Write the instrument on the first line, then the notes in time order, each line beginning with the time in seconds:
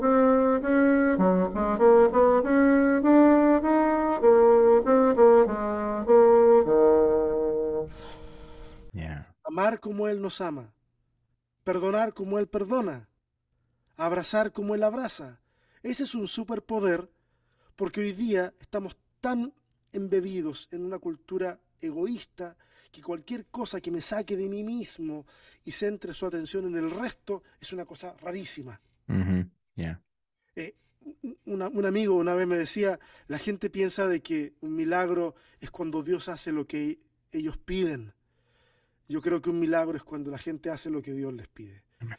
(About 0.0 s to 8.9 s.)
bassoon
0.00 C4
0.61 C#4
1.17 F#3
1.54 G#3
1.78 A#3
2.12 B3
2.42 C#4
3.02 D4
3.61 D#4
4.21 A#3
4.85 C4
5.15 A#3
5.46 G#3
6.06 A#3
6.64 D#3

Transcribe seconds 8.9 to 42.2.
Amar como Él nos ama, perdonar como Él perdona, abrazar como Él abraza, ese es un superpoder porque hoy día estamos tan embebidos en una cultura egoísta que cualquier cosa que me saque de mí mismo y centre su atención en el resto es una cosa rarísima. Eh, un amigo una vez me decía, la gente piensa de que un milagro es cuando Dios hace lo que ellos piden. Yo creo que un milagro es cuando la gente hace lo que Dios les pide.